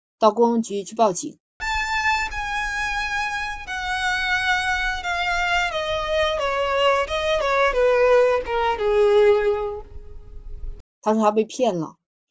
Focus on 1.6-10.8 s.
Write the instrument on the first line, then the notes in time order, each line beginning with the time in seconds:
violin
1.60 A5
2.31 G#5
3.66 F#5
5.02 F5
5.71 D#5
6.39 C#5
7.07 D#5
7.40 C#5
7.73 B4
8.46 A#4
8.78 G#4